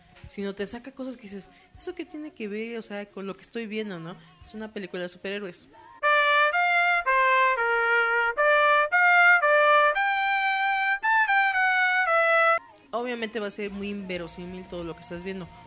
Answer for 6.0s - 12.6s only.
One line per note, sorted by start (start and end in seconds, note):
6.02 6.52 D5
6.52 7.05 F5
7.05 7.56 C5
7.56 8.35 A#4
8.37 8.89 D5
8.91 9.41 F5
9.41 9.94 D5
9.94 11.00 G5
11.02 11.27 A5
11.27 11.53 G5
11.53 12.06 F#5
12.06 12.58 E5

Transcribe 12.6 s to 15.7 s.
Obviamente va a ser muy inverosímil todo lo que estás viendo.